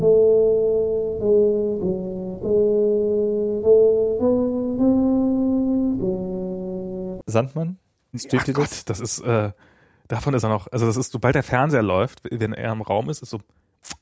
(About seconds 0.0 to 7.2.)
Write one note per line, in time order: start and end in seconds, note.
0.00 1.19 A3
1.19 1.79 G#3
1.81 2.41 F#3
2.43 3.62 G#3
3.62 4.19 A3
4.19 4.78 B3
4.78 5.98 C4
6.00 7.20 F#3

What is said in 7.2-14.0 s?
Sandmann? Steht Ach dir das? Gott, das ist, äh, davon ist er noch, also das ist, sobald der Fernseher läuft, wenn er im Raum ist, ist so